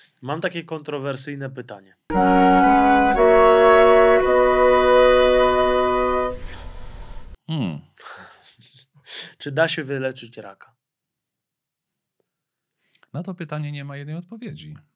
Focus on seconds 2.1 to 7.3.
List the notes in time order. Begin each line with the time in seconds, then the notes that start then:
2.10 F#3 C#4 A#4 F#5
2.62 G#3 B4
3.14 A#3 F#4 C#5 E5
4.20 B3 B4 D#5